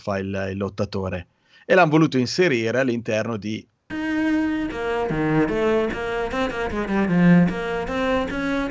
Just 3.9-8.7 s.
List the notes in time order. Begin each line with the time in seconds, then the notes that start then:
3.90 D#4
4.71 A#3
5.09 D#3
5.49 A3
5.93 A#3
6.31 C4
6.50 A#3
6.70 G#3
6.88 G3
7.08 F3
7.49 A#3
7.87 C4
8.30 C#4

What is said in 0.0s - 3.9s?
fa il, il lottatore e l'hanno voluto inserire all'interno di